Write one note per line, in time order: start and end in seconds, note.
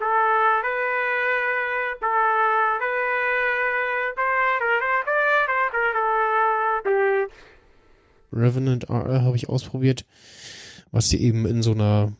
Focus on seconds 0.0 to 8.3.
0.00 0.63 A4
0.63 1.98 B4
2.01 2.80 A4
2.80 4.15 B4
4.17 4.60 C5
4.60 4.80 A#4
4.80 5.03 C5
5.06 5.47 D5
5.47 5.70 C5
5.73 5.93 A#4
5.93 6.84 A4
6.85 7.30 G4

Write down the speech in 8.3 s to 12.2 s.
Revenant AR habe ich ausprobiert, was dir eben in so einer